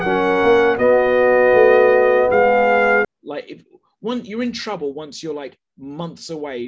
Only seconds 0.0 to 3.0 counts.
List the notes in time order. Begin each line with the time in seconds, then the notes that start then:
0.00 F#3 C#4 A#4 F#5
0.43 A#3
0.77 B3 F#4 D#5
1.53 A3
2.29 G#3 G#4 F5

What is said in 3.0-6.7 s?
like if one you're in trouble once you're like months away